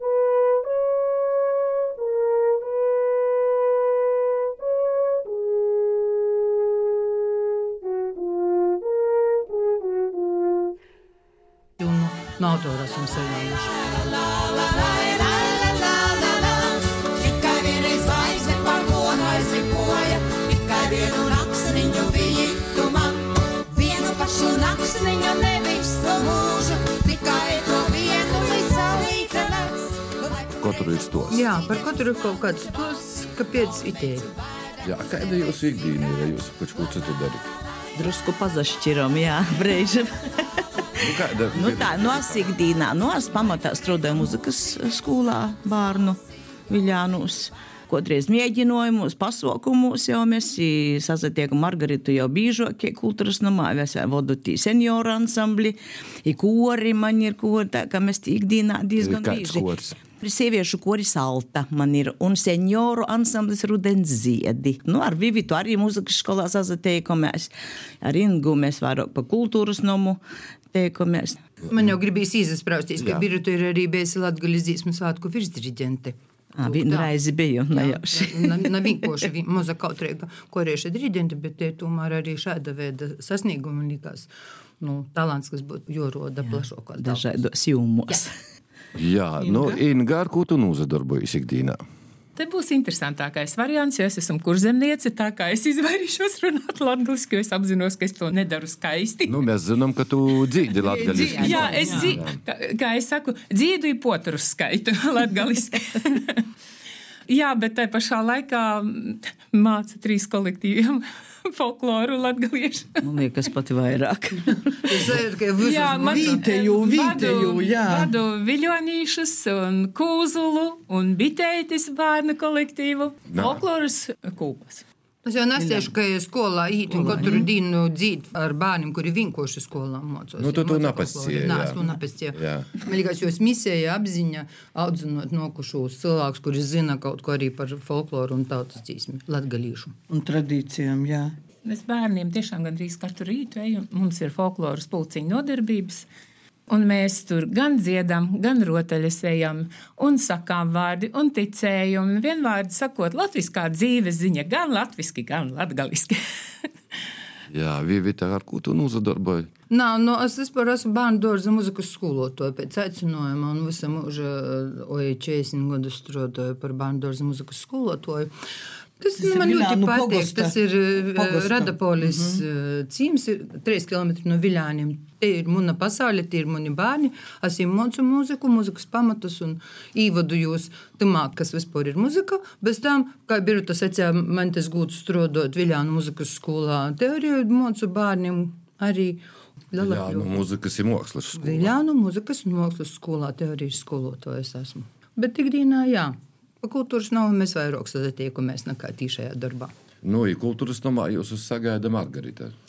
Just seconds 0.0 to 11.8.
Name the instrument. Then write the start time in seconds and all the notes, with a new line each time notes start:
horn
0.00 B4
0.63 C#5
1.97 A#4
2.61 B4
4.59 C#5
5.25 G#4
7.82 F#4
8.16 F4
8.81 A#4
9.49 G#4
9.80 F#4
10.12 F4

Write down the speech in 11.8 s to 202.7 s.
jau no, no autora esam saņēmuši. Tikai vienu naktsniņu vītumā. Vienu pašu naktsniņu nevis mūžu, tikai to vienu līdz lītenes. Katru ir stos. Jā, par katru ir kaut kāds tos, kāpēc itēri. Jā, kāda ir jūsu ikdiena, ja jūs kaut ko citu darāt? Drusku pazašķiram, jā, brīžam. Nu, kāda, Nu tā, no es ikdienā, no es pamatā strādāju muzikas skolā bērnu Viļānus. Kādreiz mēģinājumos, pasaukumos jau mēs i sasatiekam Margaritu jau biežāk, kultūras namā, mēs vodotī senioru ansambli, i kori man ir kori, tā kā mēs tī ikdienā diezgan Kāds bieži. koris? Sieviešu koris Alta man ir un senioru ansamblis Rudens Ziedi. Nu, ar Vivitu arī mūzikas skolā sasatiekamies. Ar Ingu mēs vairāk pa kultūras nomu teikamies. Man jau gribīs izsprausties, ka. Birta ir arī bijusi Latvijas dziesmu svētku virsdiriģente. Ā, vienu reizi biju, nejauši. Nav vienkārši vi- maza kautrīga korieša diriģente, bet tie tomēr arī šāda veida sasniegumi likās. Nu, talants, kas būtu joroda plašākā. Dažādos jūmos. Jā, nu, Inga, ar ko tu nozadarbojies ikdienā? Te būs interesantākais variants, jo es esmu kurzemniece, tā kā es izvairīšos runāt latviešu, jo es apzinos, ka es to nedaru skaisti. Nu, mēs zinām, ka tu dzīvi latgaļiski. Jā, es dzīvoju, kā, kā es saku, dzīvoju poturus skaitu latviešu. Jā, bet tajā pašā laikā māca trīs kolektīviem folkloru latviešu. Man liekas, pat vairāk. Jā, man Vīteju, vīteju, jā. Vadu viļonīšus un kūzulu un bitētis bērnu kolektīvu. Folkloras kūpas. Es jau nestiešu, ka skolā īt un katru dienu dzīt ar bērniem, kuri vienkārši skolā mācās. Nu, tu to napastīji, Nē, es to napastīju. Jā. Man liekas, jūs misēja apziņa audzinot nokušos cilvēkus, kuri zina kaut ko arī par folkloru un tautas dzīsmi, latgalīšu. Un tradīcijām, jā. Mēs bērniem tiešām gandrīz katru rītu ejam. Mums ir folkloras pulciņu nodarbības. Un mēs tur gan dziedam, gan rotaļas ejam, un sakām vārdi, un ticējumu. Vienvārdi sakot, latviskā dzīves ziņa, gan latviski, gan latgaliski. Jā, Vivita, ar ko tu nozadarbojies? Nā, no, es vispār esmu bērnu dārza muzikas skolotāja pēc aicinājuma, un visam mūža, oi, 40 gadus strādāju par bērnu dārza muzikas skolotāju. Tas, Tas man ļoti Viļānu patīk. pogosta. Tas ir eh, Pogosta. Radapolis mm -hmm. cīms, ir 3 km no Viļāniem. Te ir mana pasaule, tie ir mani bērni. Es viņiem mācu mūziku, mūzikas pamatus un īvadu jūs tamā, kas vispār ir muzika. Bez tam, kā tas secē, man tas gūts strādāt Viļānu muzikas skolā. Te arī mācu bērniem arī. Jā, Lielākļu. nu, mūzikas ir mākslas skola. Viļānu muzikas un mākslas skolā teorijas skolotājs esmu. Bet ikdienā, jā, kultūras nav mēs vairāk satiekamies nekā tīšajā darbā. Nu, ir kultūras nomā jūs uz sagaida Margarita.